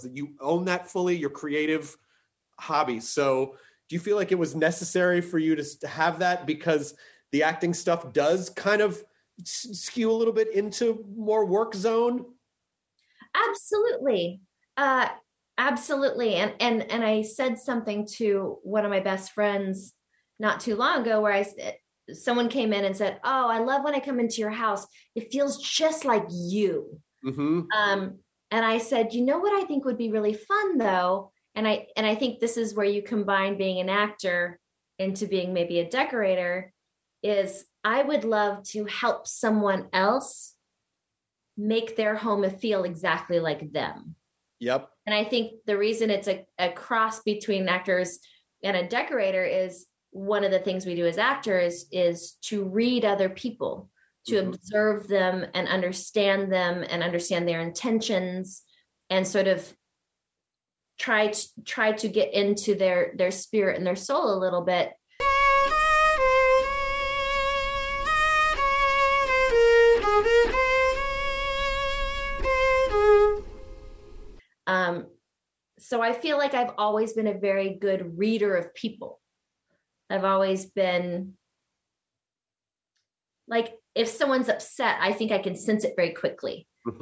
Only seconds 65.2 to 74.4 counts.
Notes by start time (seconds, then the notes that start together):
65.20 C#5
65.69 D#5
66.17 C5
66.63 C#5
68.05 D#5
68.57 C#5
69.27 C5
69.50 A#4
70.02 G#4
70.24 A#4
70.52 C5
70.95 C#5
72.43 C5
72.89 G#4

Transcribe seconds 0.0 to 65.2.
That you own that fully your creative hobby. So do you feel like it was necessary for you to, to have that? Because the acting stuff does kind of skew a little bit into more work zone? Absolutely. Uh absolutely. And and and I said something to one of my best friends not too long ago where I said someone came in and said, "Oh, I love when I come into your house. It feels just like you." mm-hmm. Um and I said, "You know what I think would be really fun though?" And I and I think this is where you combine being an actor into being maybe a decorator is I would love to help someone else make their home feel exactly like them. yep And I think the reason it's a, a cross between actors and a decorator is one of the things we do as actors is to read other people, to Mhm. observe them and understand them and understand their intentions and sort of try to try to get into their their spirit and their soul a little bit.